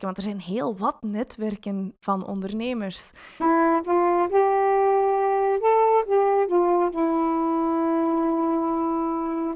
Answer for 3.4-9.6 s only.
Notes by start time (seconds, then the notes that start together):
3.40 E4
3.84 F4
4.29 G4
5.60 A4
6.05 G4
6.46 F4
6.90 E4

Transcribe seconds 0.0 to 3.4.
Want er zijn heel wat netwerken van ondernemers.